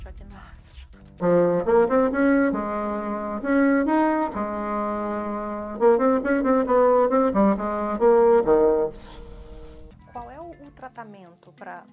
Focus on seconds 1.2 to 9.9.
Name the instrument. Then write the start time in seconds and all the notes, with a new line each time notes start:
bassoon
1.20 F3
1.65 A#3
1.88 C4
2.11 C#4
2.52 G#3
3.42 C#4
3.85 D#4
4.34 G#3
5.79 A#3
5.98 C4
6.23 C#4
6.43 C4
6.66 B3
7.09 C4
7.33 G3
7.56 G#3
7.98 A#3
8.44 D#3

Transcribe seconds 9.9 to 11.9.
Qual é o, o tratamento para